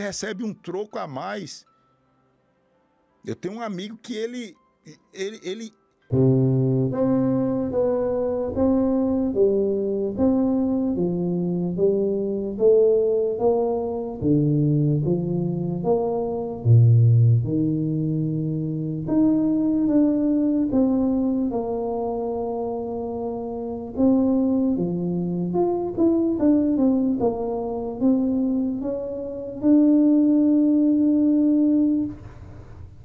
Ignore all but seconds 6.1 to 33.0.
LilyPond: \new Staff \with { instrumentName = "tuba" } { \time 4/4 \tempo 4 = 74 c4 c'4 b4 c'4 | g4 c'4 f4 g4 | a4 ais4 d4 f4 | ais4 ais,4 dis2 |
dis'4 d'4 c'4 ais4~ | ais2 c'4 f4 | f'8 e'8 d'8 c'8 ais4 c'4 | cis'4 d'2. | }